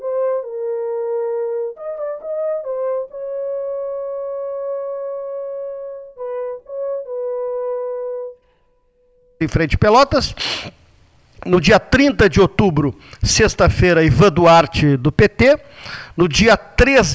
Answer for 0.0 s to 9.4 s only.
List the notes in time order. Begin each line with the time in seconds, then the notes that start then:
0.00 C5
0.43 A#4
1.76 D#5
1.98 D5
2.21 D#5
2.64 C5
3.10 C#5
6.16 B4
6.65 C#5
7.05 B4